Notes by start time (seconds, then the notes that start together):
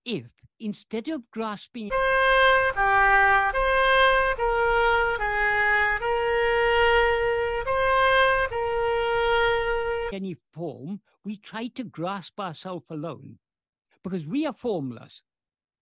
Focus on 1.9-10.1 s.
1.90 C5
2.75 G4
3.53 C5
4.38 A#4
5.18 G#4
6.00 A#4
7.65 C5
8.50 A#4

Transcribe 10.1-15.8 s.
any form, we try to grasp ourselves alone? Because we are formless.